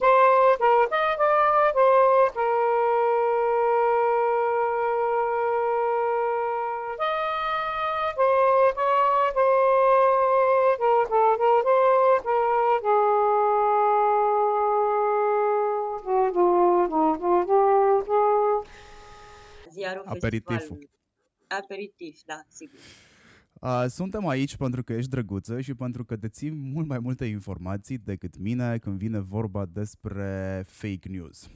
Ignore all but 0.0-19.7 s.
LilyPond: \new Staff \with { instrumentName = "saxophone" } { \time 4/4 \tempo 4 = 103 c''4 ais'8 dis''8 d''4 c''4 | ais'1~ | ais'1 | dis''2 c''4 cis''4 |
c''2~ c''8 ais'8 a'8 ais'8 | c''4 ais'4 gis'2~ | gis'2.~ gis'8 fis'8 | f'4 dis'8 f'8 g'4 gis'4 | }